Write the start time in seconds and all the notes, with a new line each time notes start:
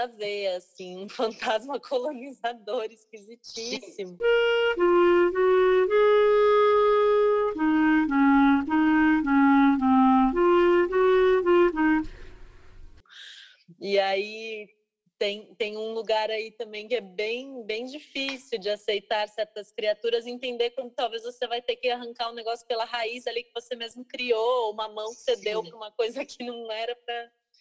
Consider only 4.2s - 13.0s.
4.20 A#4
4.76 F4
5.31 F#4
5.87 G#4
7.55 D#4
8.06 C#4
8.66 D#4
9.22 C#4
9.77 C4
10.32 F4
10.88 F#4
11.42 F4
11.73 D#4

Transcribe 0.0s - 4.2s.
a ver, assim, um fantasma colonizador esquisitíssimo.